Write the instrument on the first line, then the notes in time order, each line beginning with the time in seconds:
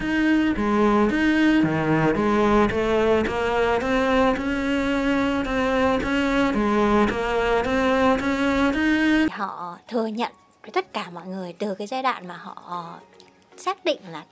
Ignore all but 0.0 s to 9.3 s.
cello
0.00 D#4
0.56 G#3
1.10 D#4
1.63 D#3
2.15 G#3
2.70 A3
3.27 A#3
3.81 C4
4.36 C#4
5.45 C4
6.03 C#4
6.54 G#3
7.10 A#3
7.64 C4
8.19 C#4
8.73 D#4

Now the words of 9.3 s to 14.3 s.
họ thừa nhận với tất cả mọi người từ cái giai đoạn mà họ xác định là